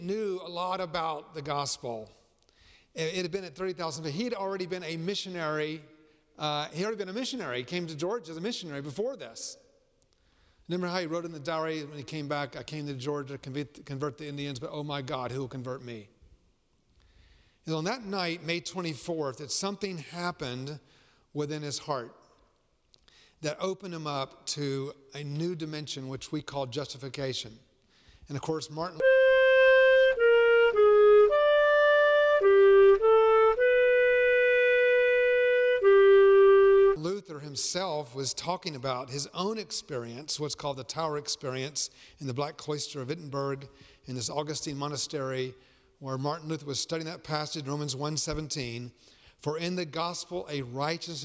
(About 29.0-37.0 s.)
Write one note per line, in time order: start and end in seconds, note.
29.00 30.13 C5
30.16 30.72 A#4
30.73 31.28 G#4
31.28 32.41 D5
32.41 32.97 G4
32.98 33.55 A4
33.56 35.81 B4
35.81 36.95 G4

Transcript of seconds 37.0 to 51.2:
Luther himself was talking about his own experience, what's called the Tower Experience, in the Black Cloister of Wittenberg, in this Augustine monastery, where Martin Luther was studying that passage, Romans 1:17. For in the gospel a righteousness